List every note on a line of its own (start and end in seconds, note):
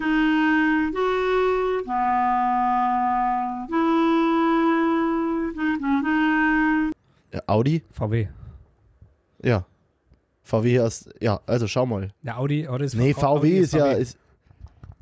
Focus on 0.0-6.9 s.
0.00 0.92 D#4
0.92 1.84 F#4
1.85 3.68 B3
3.68 5.53 E4
5.54 5.77 D#4
5.79 6.01 C#4
6.01 6.92 D#4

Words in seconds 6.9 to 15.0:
Audi? VW. Ja. VW ist, ja, also schau mal. Ja, Audi, Audi ist Nee, Audi VW ist ja, VW. ist,